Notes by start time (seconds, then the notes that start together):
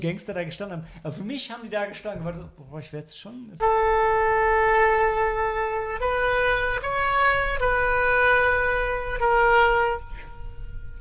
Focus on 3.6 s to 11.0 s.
3.60 A4
6.00 B4
6.82 C#5
7.60 B4
9.20 A#4